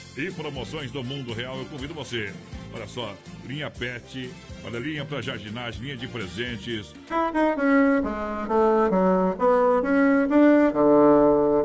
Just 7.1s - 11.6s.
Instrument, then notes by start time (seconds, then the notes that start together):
bassoon
7.10 E4
7.33 D#4
7.56 C#4
8.03 G#3
8.48 A3
8.90 F#3
9.38 B3
9.82 C#4
10.29 D4
10.73 D3